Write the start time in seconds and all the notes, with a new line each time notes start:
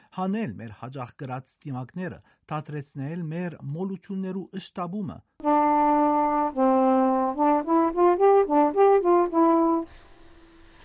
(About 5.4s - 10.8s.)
5.40 D4
6.52 C4
7.35 D4
7.64 E4
7.92 F4
8.17 G4
8.46 D4
8.74 G4
9.00 F4
9.29 E4